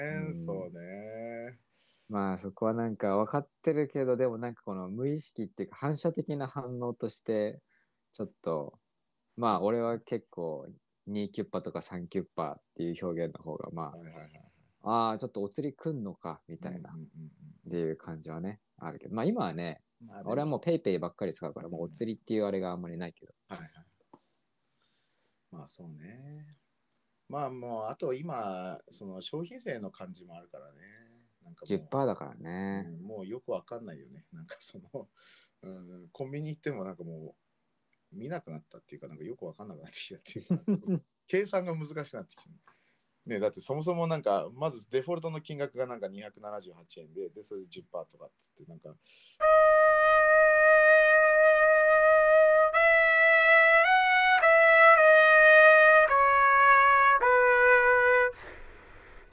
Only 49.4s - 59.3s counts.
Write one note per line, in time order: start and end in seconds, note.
49.40 52.73 D#5
52.73 53.84 E5
53.84 54.39 F#5
54.41 54.96 E5
54.96 56.07 D#5
56.08 57.19 C#5
57.21 58.32 B4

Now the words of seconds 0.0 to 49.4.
うんそうね。まあそこはなんか分かってるけどでもなんかこの無意識っていうか反射的な反応としてちょっとまあ俺は結構 2キュッパとか3キュッパっていう表現の方がまはいはいはい。あああちょっとお釣りくんのかみたいなうんうんうんっていう感じはねあるけどまあ今はねうんまあ俺はもうペイペイばっかり使うからもうお釣りっていうあれがあんまりないけど。はいはい。まあそうね。まあもうあと今その消費税の感じもあるからね。なんかもう10%だからね。うんもうよくわかんないよね。なんかその、うん、コンビニ行ってもなんかもう見なくなったっていうかなんかよくわかんなくなってきたっていうか 計算が難しくなってきた。ね、だってそもそもなんかまずデフォルトの金額がなんか278円ででそれで10%とかっつってなんか